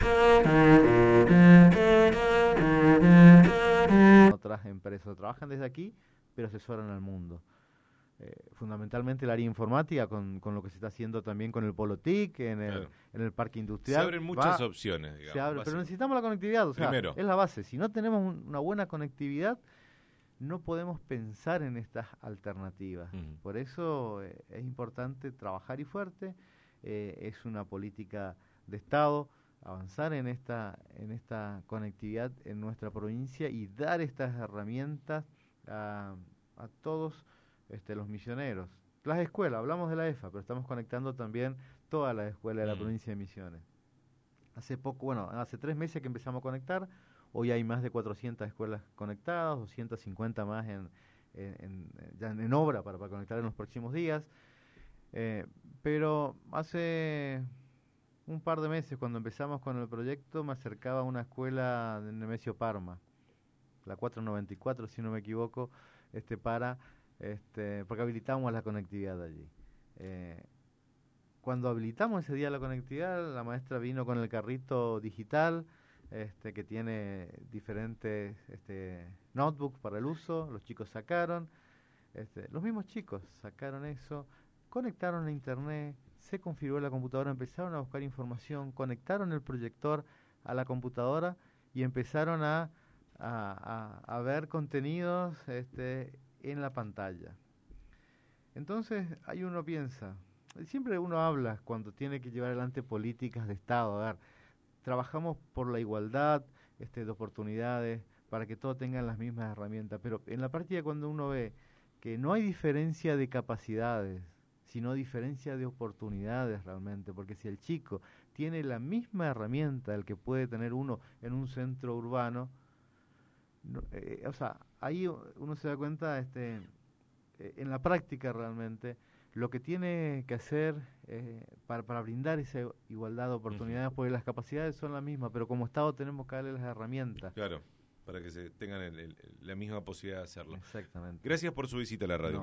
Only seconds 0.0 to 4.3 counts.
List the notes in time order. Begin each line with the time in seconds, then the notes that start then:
0.01 A#3
0.44 D#3
0.83 A#2
1.28 F3
1.74 A3
2.12 A#3
2.60 D#3
3.01 F3
3.46 A#3
3.88 G3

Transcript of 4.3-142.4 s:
otras empresas, trabajan desde aquí, pero asesoran al mundo. Eh, fundamentalmente el área informática con, con, lo que se está haciendo también con el Polo TIC, en el, en el parque industrial. Se abren muchas opciones, digamos. pero necesitamos la conectividad, o sea, es la base. Si no tenemos una buena conectividad, no podemos pensar en estas alternativas. Por eso eh, es importante trabajar y fuerte, eh, es una política de Estado avanzar en esta, en esta conectividad en nuestra provincia y dar estas herramientas a, a todos este, los misioneros. Las escuelas, hablamos de la EFA, pero estamos conectando también todas las escuelas de la mm. provincia de Misiones. Hace poco, bueno, hace tres meses que empezamos a conectar, hoy hay más de 400 escuelas conectadas, 250 más en, en, ya en obra para, para, conectar en los próximos días. Eh, pero hace un par de meses cuando empezamos con el proyecto me acercaba a una escuela de Nemesio Parma. la 494 si no me equivoco, este, para, este, porque habilitamos la conectividad allí. Eh, cuando habilitamos ese día la conectividad, la maestra vino con el carrito digital, este, que tiene diferentes este, notebooks para el uso, los chicos sacaron, este, los mismos chicos sacaron eso, conectaron a internet, se configuró la computadora, empezaron a buscar información, conectaron el proyector a la computadora y empezaron a, ver contenidos este, en la pantalla. Entonces, ahí uno piensa, siempre uno habla cuando tiene que llevar adelante políticas de Estado, a ver, trabajamos por la igualdad este, de oportunidades, para que todos tengan las mismas herramientas, pero en la práctica cuando uno ve que no hay diferencia de capacidades, sino diferencia de oportunidades realmente, porque si el chico tiene la misma herramienta del que puede tener uno en un centro urbano, eh, o sea, ahí uno se da cuenta este, eh, en la práctica realmente lo que tiene que hacer eh, para, para brindar esa igualdad de oportunidades, porque las capacidades son las mismas, pero como Estado tenemos que darle las herramientas. Claro para que se tengan la misma posibilidad de hacerlo. Exactamente. Gracias por su visita a la radio,